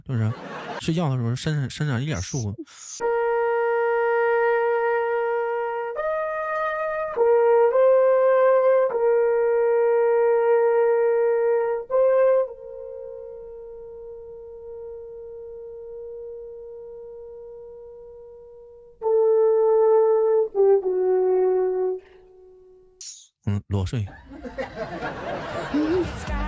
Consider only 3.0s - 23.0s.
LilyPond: \new Staff \with { instrumentName = "horn" } { \time 4/4 \tempo 4 = 101 ais'1~ | ais'4 dis''2 ais'4 | c''2 ais'2~ | ais'2. c''4 |
ais'1~ | ais'1~ | ais'2. a'4~ | a'4. g'8 fis'2 | }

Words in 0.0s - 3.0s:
就是睡觉的时候身上身上一点束缚，